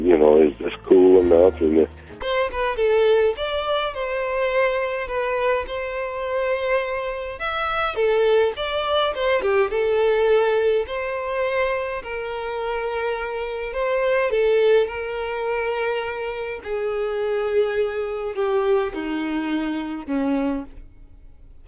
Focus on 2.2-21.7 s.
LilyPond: \new Staff \with { instrumentName = "violin" } { \time 4/4 \tempo 4 = 104 c''8 b'8 a'4 d''4 c''4~ | c''4 b'4 c''2~ | c''4 e''4 a'4 d''4 | c''8 g'8 a'2 c''4~ |
c''4 ais'2. | c''4 a'4 ais'2~ | ais'4 gis'2. | g'4 dis'2 cis'4 | }